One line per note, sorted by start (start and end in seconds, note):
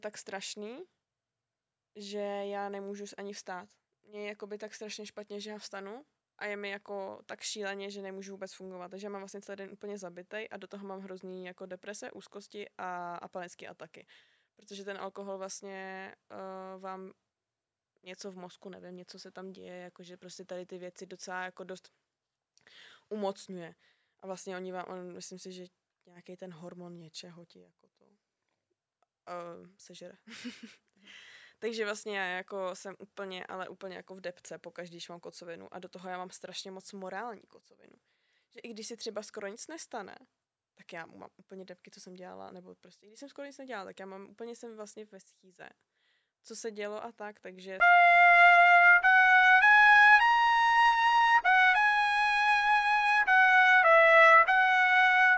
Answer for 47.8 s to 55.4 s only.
47.80 49.01 F5
49.02 49.61 F#5
49.61 50.19 G#5
50.19 51.41 A#5
51.44 51.74 F#5
51.74 53.26 G#5
53.26 53.84 F#5
53.84 54.44 E5
54.47 55.37 F#5